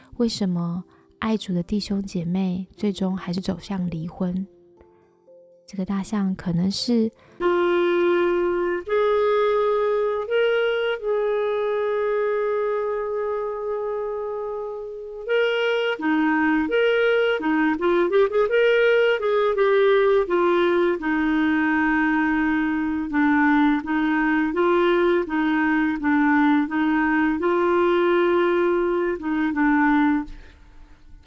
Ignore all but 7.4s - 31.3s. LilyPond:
\new Staff \with { instrumentName = "clarinet" } { \time 4/4 \tempo 4 = 84 f'2 gis'2 | ais'4 gis'2.~ | gis'2. ais'4 | dis'4 ais'4 dis'8 f'8 g'16 gis'16 ais'8~ |
ais'8 gis'8 g'4 f'4 dis'4~ | dis'2 d'4 dis'4 | f'4 dis'4 d'4 dis'4 | f'2~ f'8 dis'8 d'4 | }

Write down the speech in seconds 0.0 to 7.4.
为什么爱主的弟兄姐妹最终还是走向离婚。这个大象可能是